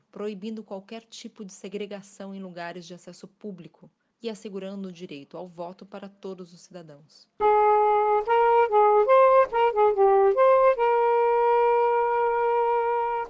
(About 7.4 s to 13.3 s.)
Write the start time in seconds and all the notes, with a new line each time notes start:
7.40 G#4
8.26 A#4
8.68 G#4
9.05 C5
9.51 A#4
9.72 G#4
9.93 G4
10.34 C5
10.76 A#4